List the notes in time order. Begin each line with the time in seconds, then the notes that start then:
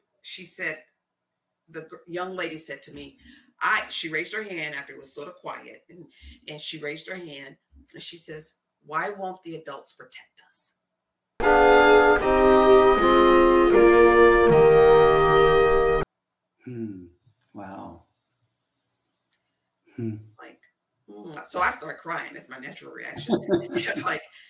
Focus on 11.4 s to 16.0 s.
11.40 B3 D4 G#4 F5
12.20 C4 D#4 G4 D#5
12.96 G#3 C4 F4
13.70 A#3 D5
13.76 A#3
14.49 D#3 G4 D#5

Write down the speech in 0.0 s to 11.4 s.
she said, the young lady said to me, I she raised her hand after it was sort of quiet, and and she raised her hand and she says, "Why won't the adults protect us?"